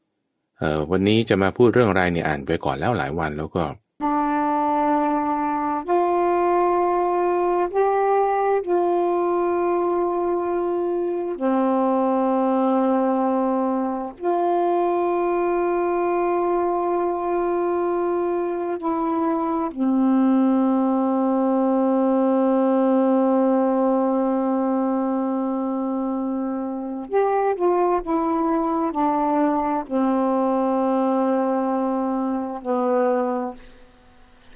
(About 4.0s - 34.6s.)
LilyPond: \new Staff \with { instrumentName = "saxophone" } { \time 4/4 \tempo 4 = 65 d'2 f'2 | g'4 f'2. | c'2. f'4~ | f'1 |
e'4 c'2.~ | c'1~ | c'4 g'8 f'8 e'4 d'4 | c'2. b4 | }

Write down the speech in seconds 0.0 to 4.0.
เอ่อวันนี้จะมาพูดเรื่องอะไรเนี่ยอ่านไปก่อนแล้วหลายวันแล้วก็